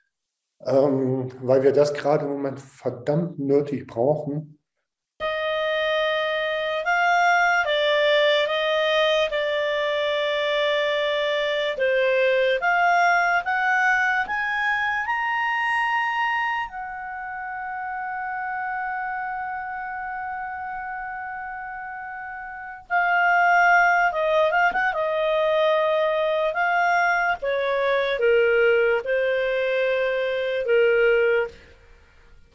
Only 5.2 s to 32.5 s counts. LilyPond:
\new Staff \with { instrumentName = "clarinet" } { \time 4/4 \tempo 4 = 73 dis''2 f''4 d''4 | dis''4 d''2. | c''4 f''4 fis''4 gis''4 | ais''2 fis''2~ |
fis''1~ | fis''4. f''4. dis''8 f''16 fis''16 | dis''2 f''4 cis''4 | ais'4 c''2 ais'4 | }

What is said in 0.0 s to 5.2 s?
ähm, weil wir das gerade im Moment verdammt nötig brauchen,